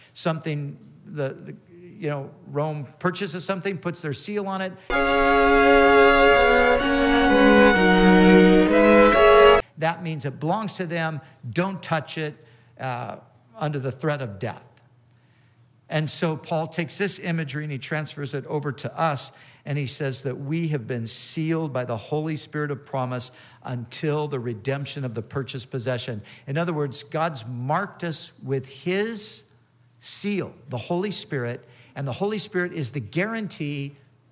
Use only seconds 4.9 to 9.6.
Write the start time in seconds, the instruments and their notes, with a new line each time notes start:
4.90 cello C#4, viola G#4, violin C#5 F5
6.35 cello B3
6.79 cello A#3, viola C#4, violin F#5
7.28 cello G#3, violin B4
7.74 cello F#3, viola D#4, violin A#4
8.66 cello G#3, violin B4 E5
9.12 cello A#3, viola G#4, violin C#5